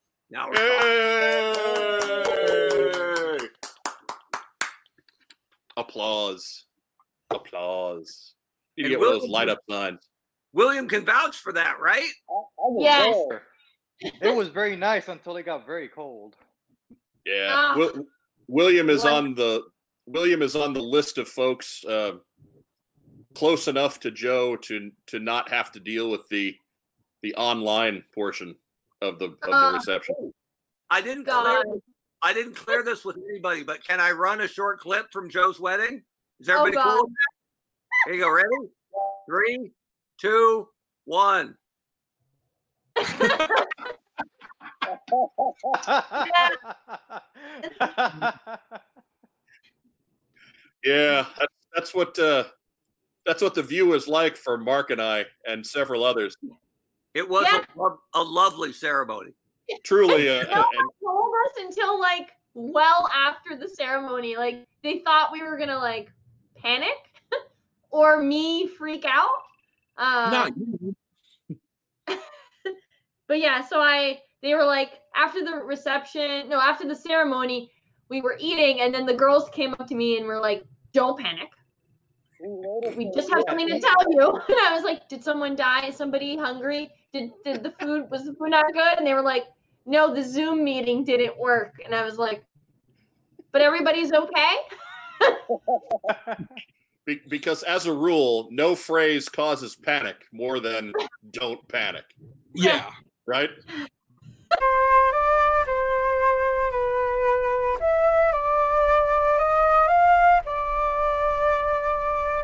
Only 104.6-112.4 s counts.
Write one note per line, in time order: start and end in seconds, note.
104.60 105.12 C5
105.12 105.65 D5
105.66 106.71 C5
106.71 107.77 B4
107.80 108.32 E5
108.32 109.38 D5
109.38 109.87 D#5
109.87 110.40 F5
110.45 112.44 D5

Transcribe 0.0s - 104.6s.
Now we're talking. Yay! Applause. Applause. You And get one of those William- light up signs. William can vouch for that, right? I was Yes. there. It was very nice until it got very cold. Yeah. Ah. Wi- William is What? on the William is on the list of folks uh, close enough to Joe to to not have to deal with the the online portion of the of the Uh, reception. I didn't God. clear, I didn't clear this with anybody, but can I run a short clip from Joe's wedding? Is Oh, everybody God. cool? with that? Here you go. Ready? Three, two, one. Yeah, that's, that's what uh, that's what the view is like for Mark and I and several others. It was Yeah. a, a lovely ceremony. Truly, uh, No one and, told us until like well after the ceremony. Like they thought we were gonna like panic or me freak out. Um, Not you. but yeah, so I they were like after the reception, no, after the ceremony, we were eating, and then the girls came up to me and were like, "Don't panic. We just have something to tell you." And I was like, "Did someone die? Is somebody hungry? Did did the food was the food not good?" And they were like, "No, the Zoom meeting didn't work." And I was like, "But everybody's okay." be, because as a rule, no phrase causes panic more than "don't panic." Yeah. Right?